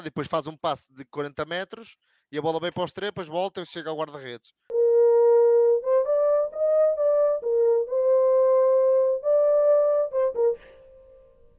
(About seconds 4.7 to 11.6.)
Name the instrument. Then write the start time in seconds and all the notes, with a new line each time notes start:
horn
4.70 A#4
5.83 C5
6.05 D5
6.52 D#5
6.96 D5
7.42 A#4
7.87 C5
9.22 D5
10.11 C5
10.35 A#4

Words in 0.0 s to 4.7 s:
E depois faz um passe de 40 metros e a bola vem para os trepas, volta e chega ao guarda-redes.